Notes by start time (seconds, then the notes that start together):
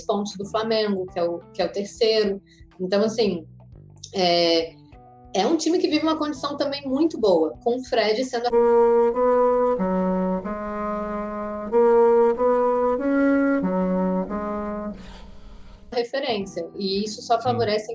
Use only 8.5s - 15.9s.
8.50 A#3
9.12 B3
9.77 F#3
10.43 G#3
11.71 A#3
12.36 B3
12.97 C#4
13.62 F#3
14.28 G#3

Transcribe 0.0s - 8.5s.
pontos do Flamengo, que é o, que é o terceiro. Então, assim, é, é um time que vive uma condição também muito boa, com o Fred sendo a